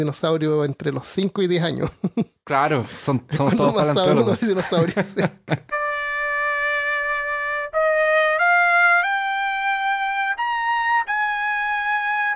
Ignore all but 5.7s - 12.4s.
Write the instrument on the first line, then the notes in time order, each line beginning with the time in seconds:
trumpet
5.71 D5
7.73 D#5
8.38 F5
9.02 G5
10.37 A#5
11.06 G#5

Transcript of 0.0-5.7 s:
dinosaurios entre los 5 y 10 años. claro, son, Cuando todos más paleontólogos. dinosaurios. sí.